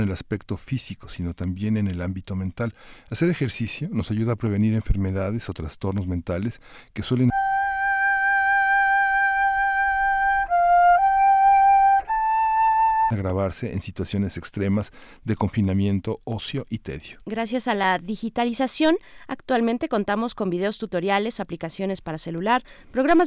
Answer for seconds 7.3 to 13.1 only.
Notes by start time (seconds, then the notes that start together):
7.30 G5
10.48 F5
10.97 G5
12.07 A5